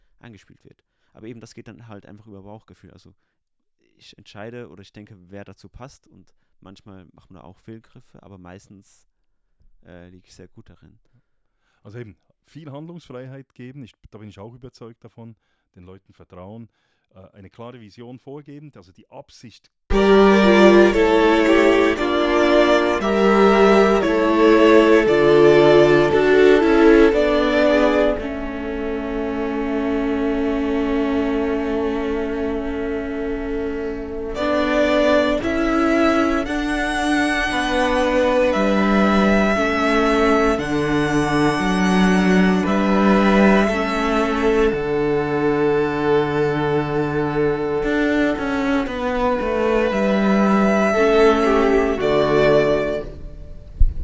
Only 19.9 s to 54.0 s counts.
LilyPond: <<
  \new Staff \with { instrumentName = "violin" } { \time 4/4 \tempo 4 = 58 d''4 cis''4 d''4 e''4 | cis''4 d''4 a'4 d''4 | e''1~ | e''2 d''4 e''4 |
fis''2 e''2 | fis''2 e''2 | fis''1~ | fis''4 e''2 d''4 | }
  \new Staff \with { instrumentName = "violin" } { \time 4/4 ais'4 a'8 g'8 f'4 ais'4 | a'2.~ a'8 gis'8 | a'1~ | a'1~ |
a'4 b'2 a'4~ | a'2 b'4 a'4~ | a'1 | b'2 a'8 g'8 fis'4 | }
  \new Staff \with { instrumentName = "viola" } { \time 4/4 g'8 f'8 e'4 d'4 g'4 | e'4 f'4 fis'8 e'8 d'4 | cis'1~ | cis'2 d'4 e'4 |
d'2. cis'4 | d'2. cis'4 | d'1~ | d'2 cis'4 a4 | }
  \new Staff \with { instrumentName = "cello" } { \time 4/4 g4 a4 ais4 g4 | a4 d4 d'8 cis'8 b4 | a1~ | a2 b4 cis'4 |
d'4 b4 g4 a4 | d4 fis4 g4 a4 | d2. d'8 cis'8 | b8 a8 g4 a4 d4 | }
>>